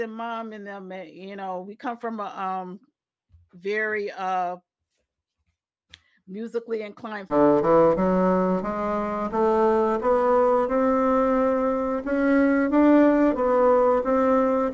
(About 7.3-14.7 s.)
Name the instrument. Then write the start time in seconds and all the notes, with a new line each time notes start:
bassoon
7.30 D3
7.62 E3
7.96 F#3
8.62 G#3
9.31 A3
10.01 B3
10.67 C4
12.04 C#4
12.70 D4
13.35 B3
14.04 C4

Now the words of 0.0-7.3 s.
and mom and them. You know, we come from a um very uh musically inclined